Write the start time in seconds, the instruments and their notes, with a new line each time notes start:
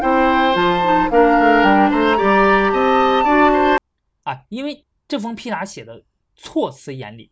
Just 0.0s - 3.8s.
0.00 bassoon C4, clarinet E4, oboe C5, flute G5
0.53 bassoon F3, clarinet F4, flute A5
0.83 clarinet D#4
1.10 bassoon A#3, clarinet D4, oboe A#4, flute F5
1.39 bassoon A3
1.63 bassoon G3, flute G5
1.90 bassoon A3, oboe C5, flute A#5
2.16 bassoon G3, clarinet G4, oboe D5
2.71 bassoon C4, oboe D#5, flute A5
3.24 bassoon D4, clarinet F#4, oboe D5
3.53 oboe C5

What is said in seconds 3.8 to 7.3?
啊！因为这封批答写的措辞严厉，